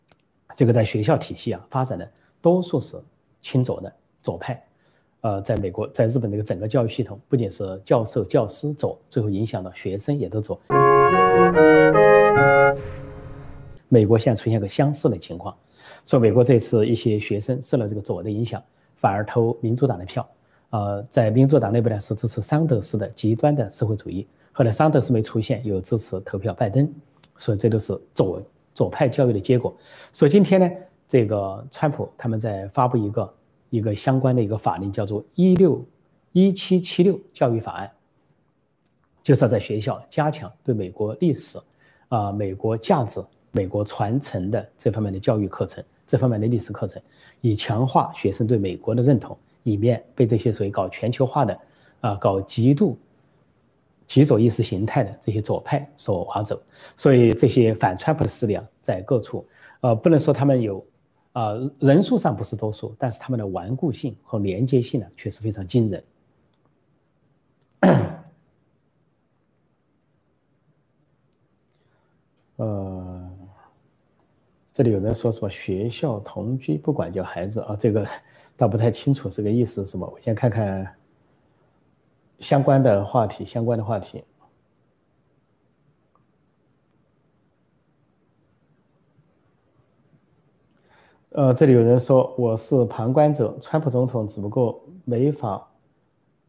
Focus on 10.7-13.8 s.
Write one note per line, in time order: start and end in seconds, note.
10.70 11.09 C#3
10.70 11.12 F4
10.70 11.11 G#4
10.70 11.54 C#5
11.09 11.30 F#3
11.09 11.53 F#4
11.09 11.53 A#4
11.34 11.54 F3
11.53 11.94 D#3
11.53 11.93 A#4
11.53 11.73 D#5
11.53 11.93 F#5
11.74 11.92 C#5
11.92 12.35 G#3
11.92 12.75 G#4
11.92 12.33 C5
11.92 12.34 D#5
12.35 12.77 C#3
12.35 12.77 C#5
12.35 12.76 F5